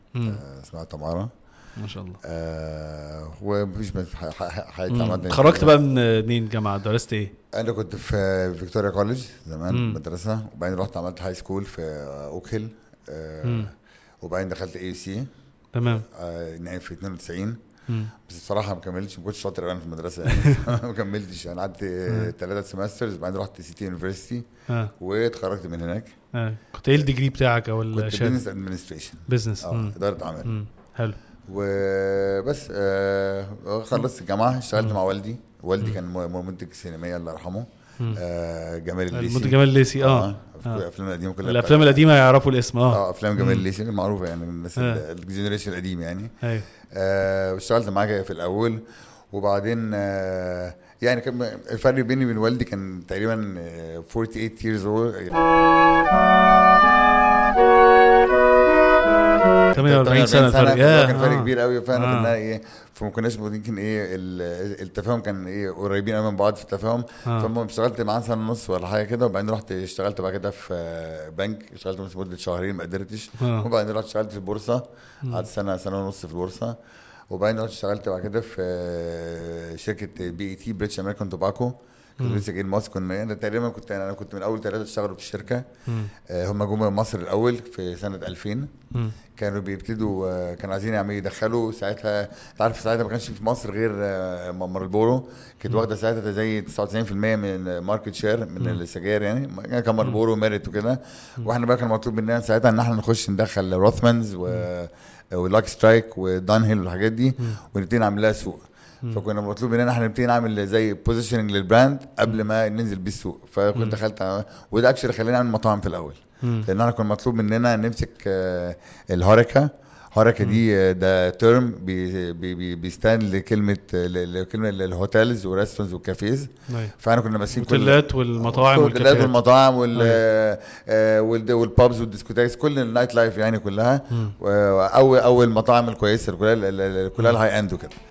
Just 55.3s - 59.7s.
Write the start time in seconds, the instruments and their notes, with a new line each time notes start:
55.30 bassoon E3, clarinet E4, oboe C#5, flute G#5
56.04 bassoon F#3, clarinet A3, oboe D5, flute F#5
56.80 bassoon G#3, clarinet B3, flute G#5
57.52 bassoon A#3, clarinet F#4, oboe C#5, flute F#5
58.27 bassoon B3, oboe B4, flute D#5
58.65 bassoon D#4
59.00 bassoon G#3, clarinet E4, flute E5
59.39 bassoon F#3, clarinet F#4, oboe A#4